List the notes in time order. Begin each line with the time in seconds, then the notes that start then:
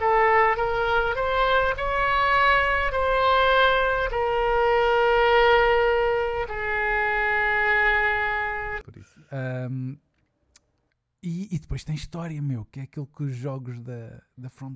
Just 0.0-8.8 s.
0.00 A4
0.56 A#4
1.15 C5
1.77 C#5
2.91 C5
4.11 A#4
6.48 G#4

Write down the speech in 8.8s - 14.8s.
Por isso. Um, e, e, depois tem história, meu, que é aquilo que os jogos da, da From